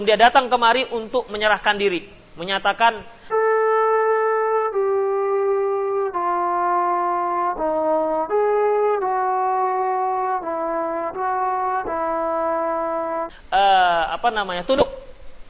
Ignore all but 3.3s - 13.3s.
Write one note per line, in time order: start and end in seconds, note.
3.30 4.72 A4
4.72 6.13 G4
6.13 7.56 F4
7.57 8.29 D#4
8.29 9.00 G#4
9.00 10.42 F#4
10.42 11.13 E4
11.13 11.85 F#4
11.86 13.29 E4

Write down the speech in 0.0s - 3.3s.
dia datang kemari untuk menyerahkan diri, menyatakan